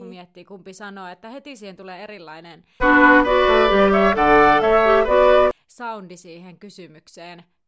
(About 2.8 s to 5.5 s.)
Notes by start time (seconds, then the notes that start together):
2.80 B3 D4 F#4 B4
3.23 F#4 B4 D5
3.47 A3
3.68 G3 G4
3.92 C#5 E5
4.12 D3 A4 D5 F#5
4.61 A3 C#5 E5
4.84 G4
5.03 B3 F#4 B4 D5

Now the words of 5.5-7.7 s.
soundi siihen kysymykseen,